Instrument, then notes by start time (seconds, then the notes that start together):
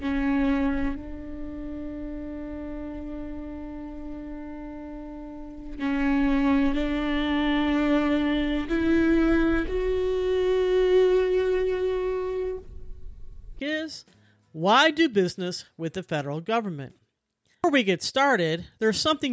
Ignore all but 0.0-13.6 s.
viola
0.00 C#4
0.95 D4
5.79 C#4
6.74 D4
8.68 E4
9.67 F#4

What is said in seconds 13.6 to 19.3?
is Why do business with the federal government? Before we get started, there's something